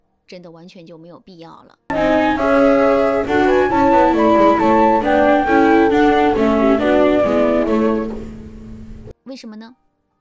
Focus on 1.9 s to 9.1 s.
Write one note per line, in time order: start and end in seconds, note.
1.90 2.35 C4
1.90 2.38 D#4
1.90 2.34 D#5
1.90 2.37 G#5
2.35 3.23 C#4
2.35 3.26 G#4
2.35 3.24 C#5
2.35 3.25 E5
3.26 3.71 D4
3.26 3.69 F#4
3.26 3.45 A4
3.26 3.48 F#5
3.45 3.67 B4
3.45 3.70 G#5
3.69 3.91 C#4
3.69 5.01 E4
3.69 4.13 C#5
3.69 4.14 A5
3.91 4.13 B3
4.13 4.35 A3
4.13 4.59 D5
4.13 4.58 B5
4.36 4.58 G#3
4.58 5.02 A3
4.58 5.03 C#5
4.58 5.02 A5
5.01 5.45 B3
5.01 5.45 D4
5.01 5.44 D5
5.01 5.91 G5
5.44 5.89 C#4
5.44 5.90 E4
5.44 6.55 A4
5.90 6.34 D4
5.90 6.35 F#5
6.35 6.79 A3
6.35 6.78 C#4
6.35 6.79 E5
6.58 6.80 G4
6.78 7.23 B3
6.78 7.22 D4
6.78 7.23 F#4
6.78 7.66 D5
7.23 7.66 G#3
7.23 7.66 B3
7.23 8.12 E4
7.66 8.10 A3
7.66 8.10 C#5